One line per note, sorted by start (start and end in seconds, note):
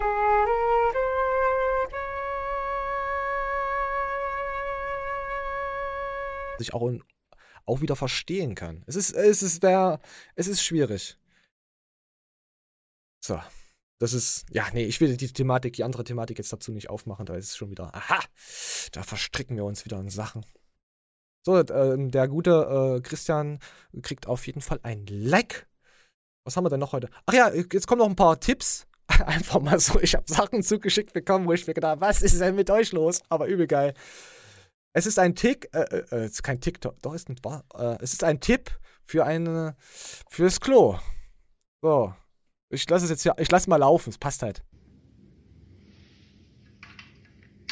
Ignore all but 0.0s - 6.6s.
0.00 0.45 G#4
0.45 0.92 A#4
0.93 1.87 C5
1.91 6.59 C#5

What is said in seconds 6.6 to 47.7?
ich auch, in, auch wieder verstehen kann. Es ist, es ist, wär, es ist schwierig. So. Das ist, ja, nee, ich will die Thematik, die andere Thematik jetzt dazu nicht aufmachen, da ist es schon wieder, aha, da verstricken wir uns wieder in Sachen. So, äh, der gute äh, Christian kriegt auf jeden Fall ein Like. Was haben wir denn noch heute? Ach ja, jetzt kommen noch ein paar Tipps. Einfach mal so, ich habe Sachen zugeschickt bekommen, wo ich mir gedacht was ist denn mit euch los? Aber übel geil. Es ist ein Tick, äh, äh, es ist kein TikTok, doch ist nicht wahr. Äh, es ist ein Tipp für eine, fürs Klo. So, ich lasse es jetzt hier, ich lasse mal laufen, es passt halt.